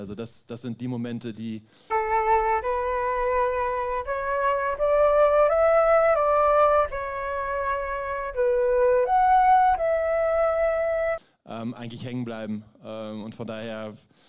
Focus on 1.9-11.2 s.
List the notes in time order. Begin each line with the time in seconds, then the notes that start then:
1.90 A4
2.61 B4
4.05 C#5
4.78 D5
5.49 E5
6.15 D5
6.91 C#5
8.34 B4
9.05 F#5
9.77 E5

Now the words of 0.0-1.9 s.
Also das, das sind die Momente, die